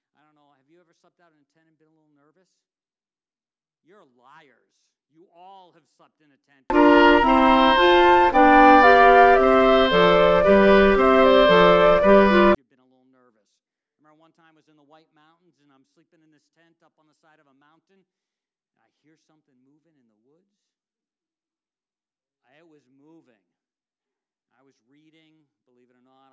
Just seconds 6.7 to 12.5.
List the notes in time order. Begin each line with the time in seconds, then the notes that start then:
6.70 D4 F4 A#4 A#5
7.21 C4 E4 C5
7.77 F4 A5
8.32 B3 D4 D5 G5
8.82 G4 F5
9.35 C4 E5
9.41 C5
9.90 F3 A4 D5
10.44 G3 G4 B4
10.95 C4 C5 E5
11.24 D5
11.47 F3 A4
12.02 G3 G4 B4
12.30 F4